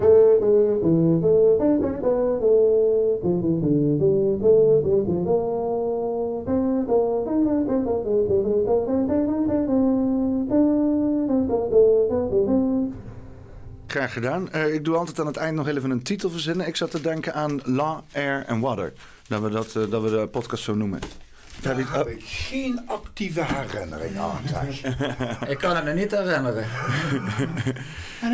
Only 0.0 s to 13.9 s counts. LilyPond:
\new Staff \with { instrumentName = "tuba" } { \time 4/4 \tempo 4 = 149 a4 gis4 e4 a4 | d'8 cis'8 b4 a2 | f8 e8 d4 g4 a4 | g8 f8 ais2. |
c'4 ais4 dis'8 d'8 c'8 ais8 | gis8 g8 gis8 ais8 c'8 d'8 dis'8 d'8 | c'2 d'2 | c'8 ais8 a4 b8 g8 c'4 | }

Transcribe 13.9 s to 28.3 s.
graag gedaan. Uh, ik doe altijd aan het eind nog even een titel verzinnen. Ik zat te denken aan Law, Air and Water. Dat we, dat, dat we de podcast zo noemen. Daar heb, heb ik geen actieve herinnering aan. ik kan het me niet herinneren. en